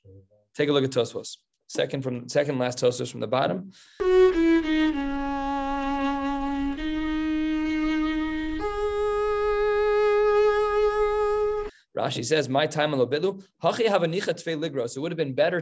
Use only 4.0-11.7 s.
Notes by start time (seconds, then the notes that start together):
4.00 F#4
4.33 E4
4.63 D#4
4.92 C#4
6.77 D#4
8.59 G#4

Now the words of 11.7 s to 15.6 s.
Rashi says, "My time lo bitlu hachi havanicha tfei ligros." It would have been better